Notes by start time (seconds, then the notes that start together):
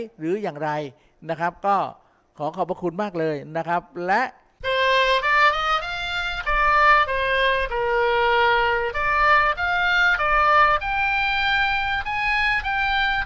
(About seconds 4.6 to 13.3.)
4.63 C5
5.22 D5
5.52 D#5
5.81 F5
6.45 D5
7.07 C5
7.70 A#4
8.93 D5
9.56 F5
10.18 D5
10.80 G5
12.05 G#5
12.63 G5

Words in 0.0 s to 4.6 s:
หรืออย่างไรนะครับ ก็ขอขอบพระคุณมากเลยนะครับ และ